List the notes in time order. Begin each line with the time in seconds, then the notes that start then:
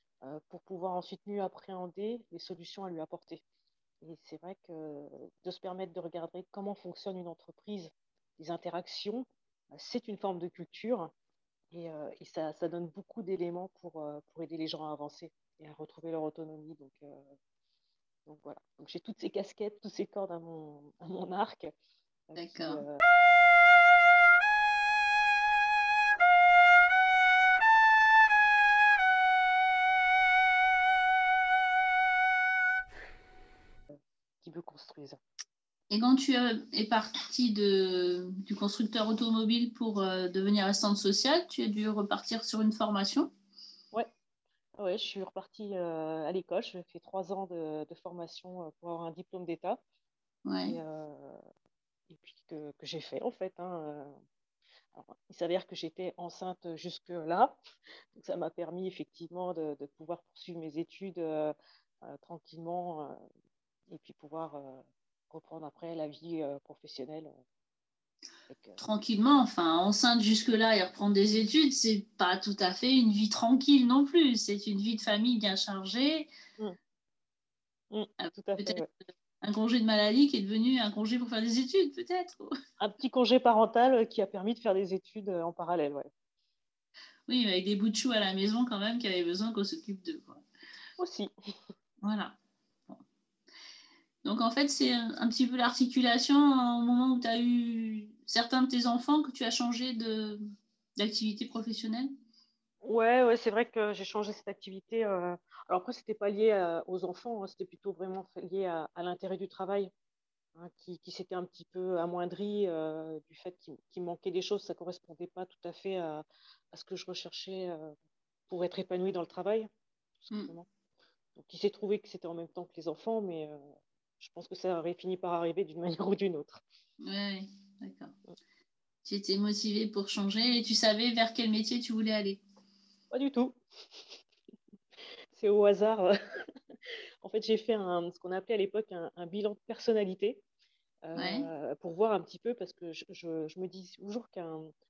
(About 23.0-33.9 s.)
23.00 F5
24.40 G#5
26.19 F5
26.89 F#5
27.60 A5
28.29 G#5
28.98 F#5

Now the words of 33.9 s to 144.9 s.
qui me construisent. Et quand tu es parti de, du constructeur automobile pour euh, devenir assistante sociale, tu as dû repartir sur une formation? Oui, ouais, je suis repartie euh, à l'école. J'ai fait trois ans de, formation euh, pour avoir un diplôme d'État. Ouais. Et, puis que, que j'ai fait en fait. Hein, il s'avère que j'étais enceinte jusque-là. Donc ça m'a permis effectivement de, de, pouvoir poursuivre mes études tranquillement et puis pouvoir reprendre après la vie euh, professionnelle. Euh, Tranquillement, enfin, enceinte jusque-là et reprendre des études, c'est pas tout à fait une vie tranquille non plus. C'est une vie de famille bien chargée. Mmh. Mmh, euh, tout à fait. Un congé de maladie qui est devenu un congé pour faire des études, peut-être. Un petit congé parental qui a permis de faire des études en parallèle, ouais. Oui, avec des bouts de choux à la maison quand même qui avaient besoin qu'on s'occupe d'eux. Aussi. Voilà. Donc en fait, c'est un, petit peu l'articulation au moment où tu as eu certains de tes enfants que tu as changé d'activité professionnelle? Ouais, ouais c'est vrai que j'ai changé cette activité. Euh, alors après, ce n'était pas lié euh, aux enfants, hein, c'était plutôt vraiment lié à, l'intérêt du travail, hein, qui, s'était un petit peu amoindri euh, du fait qu'il manquait des choses. Ça ne correspondait pas tout à fait à, ce que je recherchais pour être épanouie dans le travail, tout simplement. Donc il s'est trouvé que c'était en même temps que les enfants, mais je pense que ça aurait fini par arriver d'une manière ou d'une autre. Oui, d'accord. Tu étais motivée pour changer et tu savais vers quel métier tu voulais aller Pas du tout. C'est au hasard. en fait, j'ai fait un, ce qu'on appelait à l'époque un, bilan de personnalité euh, pour voir un petit peu, parce que je, je, me dis toujours qu'un